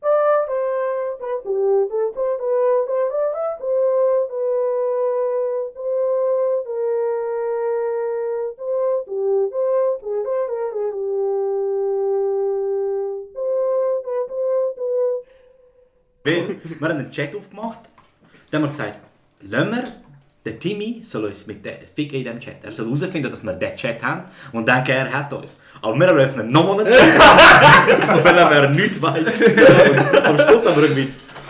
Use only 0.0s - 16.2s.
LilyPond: \new Staff \with { instrumentName = "horn" } { \time 4/4 \tempo 4 = 126 d''4 c''4. b'8 g'4 | a'8 c''8 b'4 c''8 d''8 e''8 c''8~ | c''4 b'2. | c''2 ais'2~ |
ais'2 c''4 g'4 | c''4 gis'8 c''8 ais'8 gis'8 g'4~ | g'1 | c''4. b'8 c''4 b'4 | }